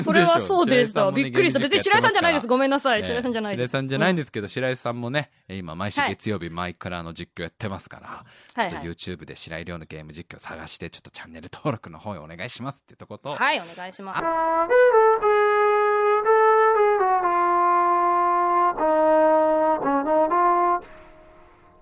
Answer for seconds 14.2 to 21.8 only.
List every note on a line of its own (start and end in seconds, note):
14.20 14.69 E4
14.69 14.91 B4
14.91 15.17 A4
15.21 16.23 G#4
16.24 16.75 A4
16.75 16.99 G#4
16.99 17.22 F#4
17.22 18.75 F4
18.79 19.80 D#4
19.83 20.05 C#4
20.05 20.30 D#4
20.30 20.81 F4